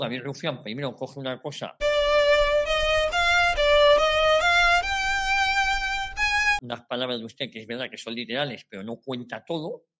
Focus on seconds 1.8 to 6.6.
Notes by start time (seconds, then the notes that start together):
1.80 D5
2.65 D#5
3.12 F5
3.56 D5
3.98 D#5
4.40 F5
4.82 G5
6.17 G#5